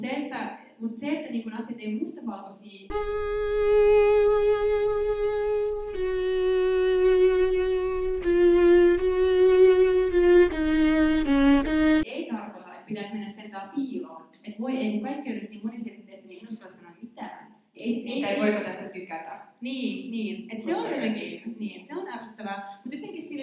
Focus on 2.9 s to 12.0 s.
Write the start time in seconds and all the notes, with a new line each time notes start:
2.90 G#4
5.94 F#4
8.23 F4
8.98 F#4
10.11 F4
10.52 D#4
11.25 C#4
11.65 D#4